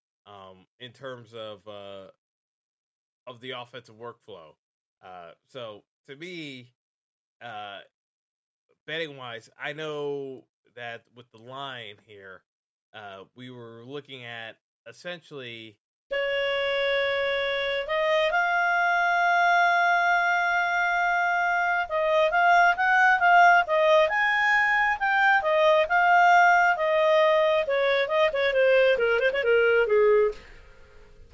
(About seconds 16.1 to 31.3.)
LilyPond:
\new Staff \with { instrumentName = "clarinet" } { \time 4/4 \tempo 4 = 135 cis''1 | dis''4 f''2.~ | f''1~ | f''4 dis''4 f''4 fis''4 |
f''4 dis''4 gis''2 | g''4 dis''4 f''2 | dis''2 cis''4 dis''8 cis''8 | c''4 ais'8 c''16 cis''16 ais'4 gis'4 | }